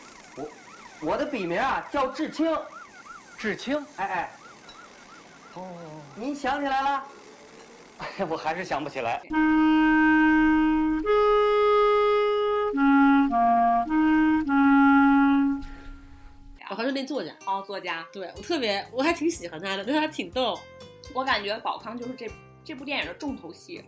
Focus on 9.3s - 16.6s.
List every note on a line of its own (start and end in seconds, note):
9.30 11.01 D#4
11.03 12.73 G#4
12.73 13.28 C#4
13.28 13.85 A#3
13.85 14.42 D#4
14.44 15.59 C#4